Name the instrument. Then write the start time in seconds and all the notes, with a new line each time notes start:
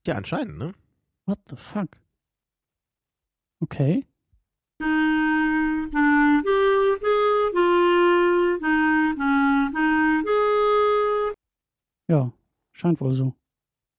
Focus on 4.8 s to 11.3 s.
clarinet
4.80 D#4
5.92 D4
6.43 G4
7.00 G#4
7.52 F4
8.59 D#4
9.16 C#4
9.71 D#4
10.23 G#4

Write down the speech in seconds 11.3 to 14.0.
Ja, scheint wohl so.